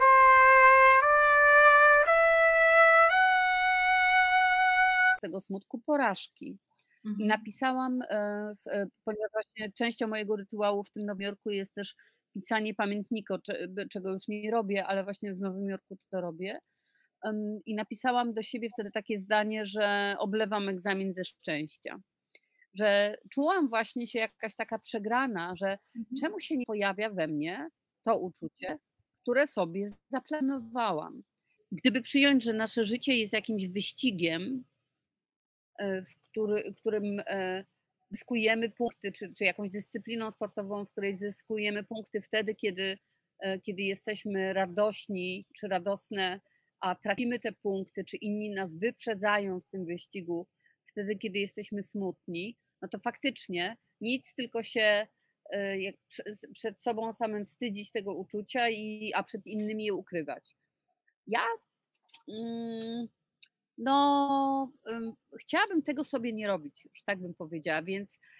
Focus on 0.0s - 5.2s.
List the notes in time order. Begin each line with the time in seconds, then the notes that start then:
0.00 C5
1.01 D5
2.06 E5
3.09 F#5